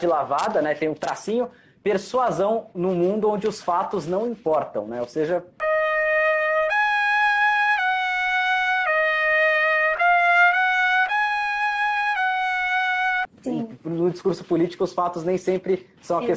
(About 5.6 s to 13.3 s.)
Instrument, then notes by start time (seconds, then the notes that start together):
trumpet
5.60 D#5
6.69 G#5
7.77 F#5
8.86 D#5
9.98 F5
10.52 F#5
11.08 G#5
12.16 F#5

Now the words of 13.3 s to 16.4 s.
Sim. no discurso político os fatos nem sempre são a Exato.